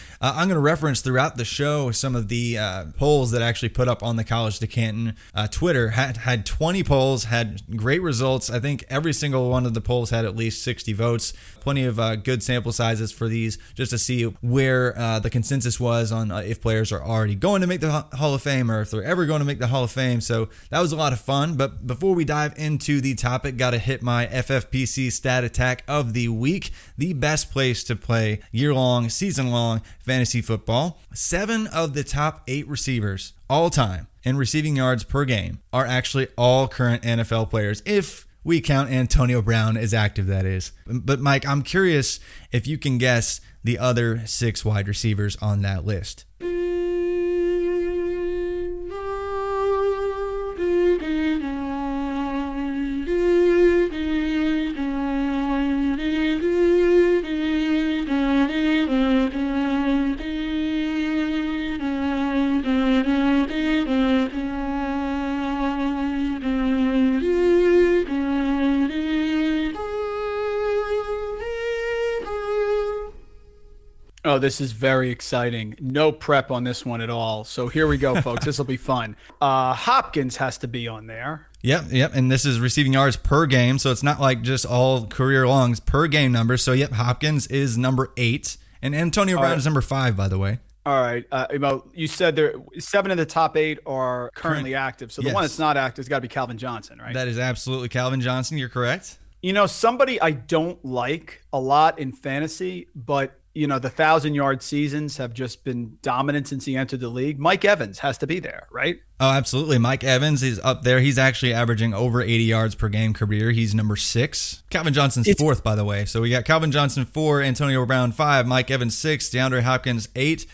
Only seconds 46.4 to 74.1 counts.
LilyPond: \new Staff \with { instrumentName = "viola" } { \time 4/4 \tempo 4 = 72 f'2. g'4~ | g'4 f'8 dis'8 cis'2 | f'4 dis'4 cis'4. dis'8 | f'4 dis'4 cis'8 dis'8 c'8 cis'8~ |
cis'8 dis'2 cis'4 c'8 | cis'8 dis'8 c'8 cis'2~ cis'8 | c'4 f'4 cis'4 dis'4 | gis'2 ais'4 gis'4 | }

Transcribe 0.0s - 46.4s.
uh, I'm going to reference throughout the show some of the uh, polls that I actually put up on the College to Canton uh, Twitter. Had had 20 polls, had great results. I think every single one of the polls had at least 60 votes. Plenty of uh, good sample sizes for these, just to see where uh, the consensus was on uh, if players are already going to make the Hall of Fame or if they're ever going to make the Hall of Fame. So that was a lot of fun. But before we dive into the topic, got to hit my FFPC stat attack of the week. The best place to play year long, season long fantasy football. Seven of the top eight receivers all time in receiving yards per game are actually all current NFL players. If we count Antonio Brown as active, that is. But Mike, I'm curious if you can guess the other six wide receivers on that list.